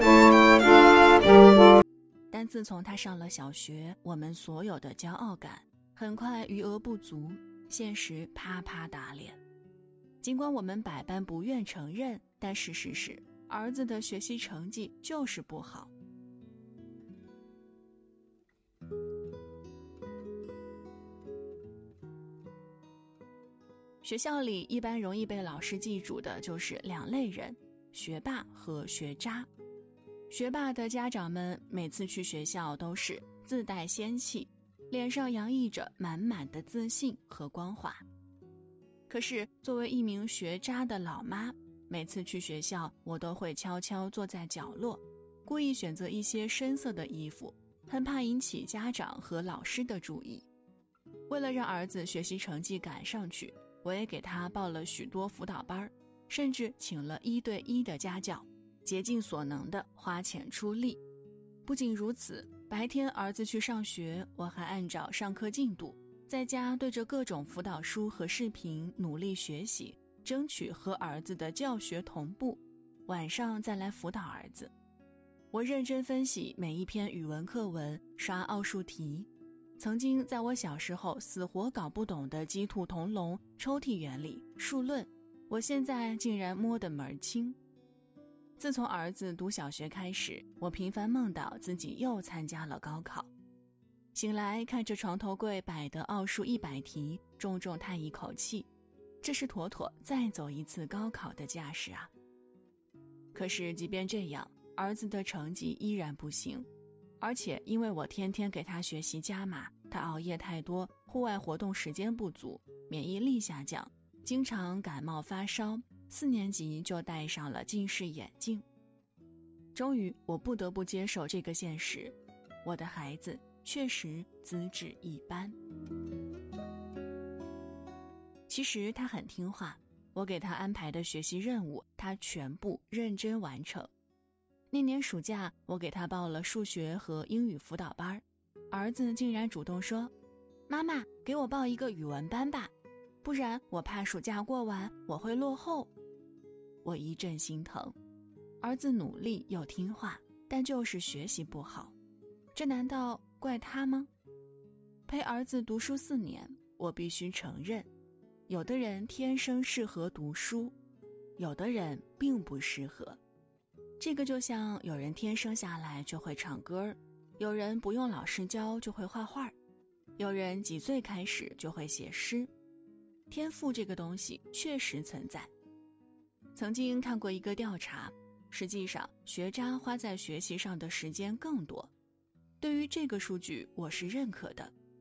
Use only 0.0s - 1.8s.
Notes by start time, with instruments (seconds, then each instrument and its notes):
0.00 double bass A3, saxophone E4 C#5, violin A5
0.31 violin G5
0.58 double bass D4, saxophone F4 A4, violin F5
1.21 double bass G3, saxophone G4 A#4, violin D5
1.53 saxophone F4 A4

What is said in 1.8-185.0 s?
但自从他上了小学，我们所有的骄傲感很快余额不足，现实啪啪打脸。尽管我们百般不愿承认，但事实是，儿子的学习成绩就是不好。学校里一般容易被老师记住的就是两类人：学霸和学渣。学霸的家长们每次去学校都是自带仙气，脸上洋溢着满满的自信和光华。可是作为一名学渣的老妈，每次去学校，我都会悄悄坐在角落，故意选择一些深色的衣服，很怕引起家长和老师的注意。为了让儿子学习成绩赶上去，我也给他报了许多辅导班，甚至请了一对一的家教。竭尽所能的花钱出力，不仅如此，白天儿子去上学，我还按照上课进度，在家对着各种辅导书和视频努力学习，争取和儿子的教学同步。晚上再来辅导儿子。我认真分析每一篇语文课文，刷奥数题。曾经在我小时候死活搞不懂的鸡兔同笼、抽屉原理、数论，我现在竟然摸得门儿清。自从儿子读小学开始，我频繁梦到自己又参加了高考。醒来看着床头柜摆的奥数一百题，重重叹一口气，这是妥妥再走一次高考的架势啊！可是即便这样，儿子的成绩依然不行，而且因为我天天给他学习加码，他熬夜太多，户外活动时间不足，免疫力下降，经常感冒发烧。四年级就戴上了近视眼镜，终于我不得不接受这个现实，我的孩子确实资质一般。其实他很听话，我给他安排的学习任务，他全部认真完成。那年暑假，我给他报了数学和英语辅导班，儿子竟然主动说：“妈妈，给我报一个语文班吧，不然我怕暑假过完我会落后。”我一阵心疼，儿子努力又听话，但就是学习不好，这难道怪他吗？陪儿子读书四年，我必须承认，有的人天生适合读书，有的人并不适合。这个就像有人天生下来就会唱歌有人不用老师教就会画画有人几岁开始就会写诗，天赋这个东西确实存在。曾经看过一个调查，实际上学渣花在学习上的时间更多。对于这个数据，我是认可的。